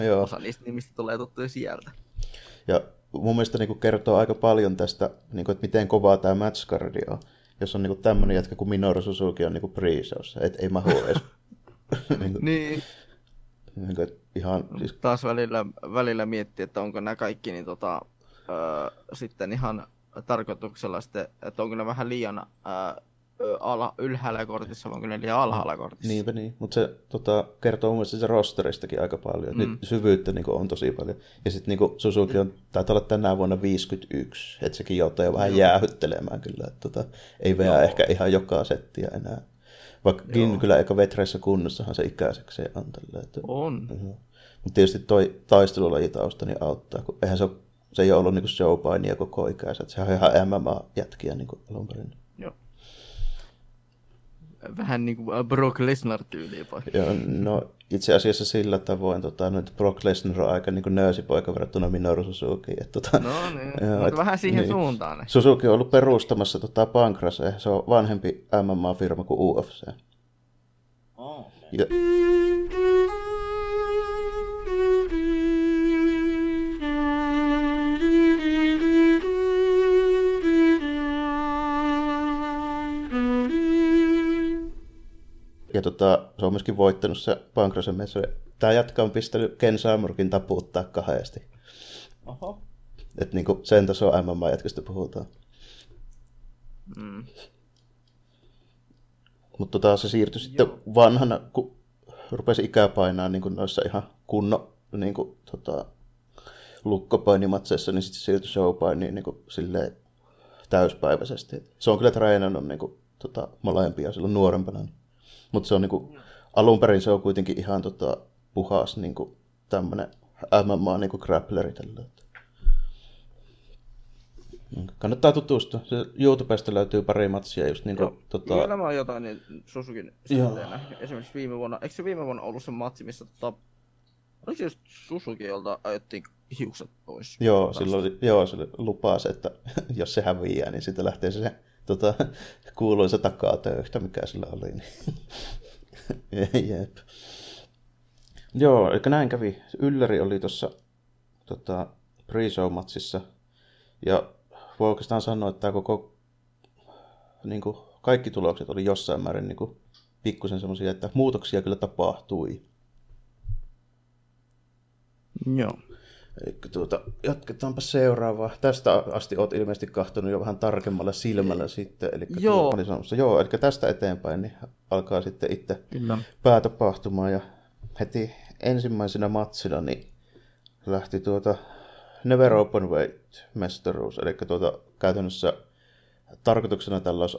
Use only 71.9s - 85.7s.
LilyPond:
\new Staff \with { instrumentName = "viola" } { \time 4/4 \tempo 4 = 150 f'2 fis'4 gis'4~ | gis'2. fis'4 | e'1~ | e'16 d'2. e'8.~ |
e'16 dis'4 e'4 fis'4.~ fis'16~ | fis'4~ fis'16 e'4 d'4.~ d'16~ | d'1 | b4 e'2. | }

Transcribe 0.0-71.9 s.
osa niistä nimistä tulee tuttuja sieltä. Ja mun mielestä niin kuin kertoo aika paljon tästä, niin kuin, että miten kovaa tämä matchcardi on. Jos on niin kuin tämmöinen jätkä kuin Minoru Suzuki on niin kuin pre-showssa, että ei mahu edes. niin, kuin, Niin, niin kuin, ihan, siis, taas välillä, välillä miettii, että onko nämä kaikki niin tota, ö, sitten ihan tarkoituksella sitten, että onko ne vähän liian ö, ala, ylhäällä kortissa, vai onko ne liian alhaalla kortissa. niinpä niin. Mutta se tota, kertoo mun mielestä se rosteristakin aika paljon. Mm. Nyt syvyyttä niin on tosi paljon. Ja sitten niin Suzuki on, taitaa olla tänä vuonna 51, että sekin joutuu jo vähän jäähyttelemään kyllä. Että, tota, ei vielä ehkä ihan joka settiä enää. Vaikkakin kyllä eikä vetreissä kunnossahan se ikäisekseen on tällä. Että, On. Mutta tietysti toi taistelulajitausta niin auttaa, kun eihän se, ole, se ei ole ollut niinku showpainia koko ikänsä, että sehän on ihan MMA-jätkiä niinku alun perin. Joo. Vähän niin kuin Brock Lesnar tyyliä Ja, no itse asiassa sillä tavoin, tota, nyt Brock Lesnar on aika niin nöösipoika verrattuna Minoru Suzuki. Että, tota, No niin, joo, mutta et- vähän siihen niin. suuntaan. ne. Suzuki on ollut perustamassa tota, Pankrase, se on vanhempi MMA-firma kuin UFC. Ja,